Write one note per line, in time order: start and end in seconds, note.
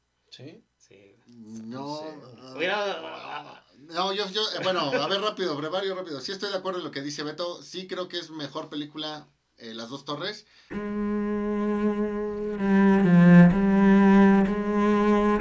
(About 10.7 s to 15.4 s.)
10.73 12.58 G#3
12.58 13.04 G3
13.04 13.50 F3
13.51 14.45 G3
14.47 15.40 G#3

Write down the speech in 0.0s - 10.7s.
¿Sí? Sí. No, Hubiera- no, yo, yo, eh, bueno, a ver rápido, brevario rápido. Sí estoy de acuerdo en lo que dice Beto. Sí creo que es mejor película eh, Las Dos Torres,